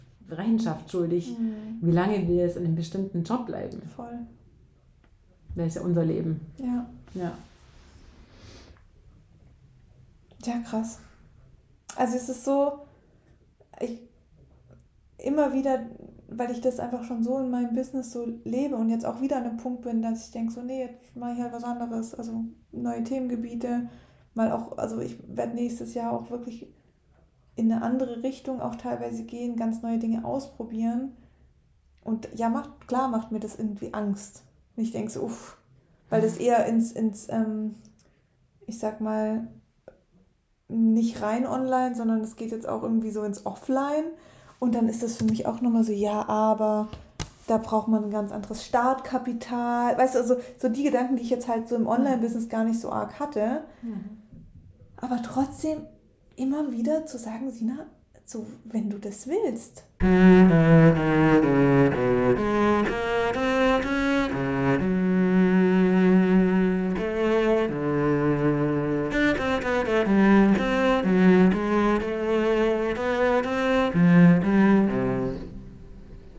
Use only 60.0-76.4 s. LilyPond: \new Staff \with { instrumentName = "cello" } { \time 4/4 \tempo 4 = 125 fis4 e4 dis4 cis4 | b,4 gis4 ais4 c'4 | cis'4 cis4 fis2~ | fis2~ fis8 a4. |
d2. d'8 c'8 | b8 a8 g4 c'4 fis4 | gis4 a2 b4 | c'4 f4 g4 c4 | }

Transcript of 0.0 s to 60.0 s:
Rechenschaft schuldig, Mhm. wie lange wir jetzt in einem bestimmten Job bleiben. Voll. Das ist ja unser Leben. Ja. Ja. Ja, krass. Also es ist so, ich immer wieder, weil ich das einfach schon so in meinem Business so lebe und jetzt auch wieder an einem Punkt bin, dass ich denke, so, nee, jetzt mache ich halt was anderes, also neue Themengebiete, mal auch, also ich werde nächstes Jahr auch wirklich in eine andere Richtung auch teilweise gehen, ganz neue Dinge ausprobieren. Und ja, macht, klar macht mir das irgendwie Angst. Und ich denke so, uff, weil das eher ins, ins ähm, ich sag mal, nicht rein online, sondern es geht jetzt auch irgendwie so ins Offline. Und dann ist das für mich auch nochmal so, ja, aber da braucht man ein ganz anderes Startkapital. Weißt du, also so die Gedanken, die ich jetzt halt so im Online-Business gar nicht so arg hatte. Mhm. Aber trotzdem immer wieder zu sagen, Sina, so, wenn du das willst,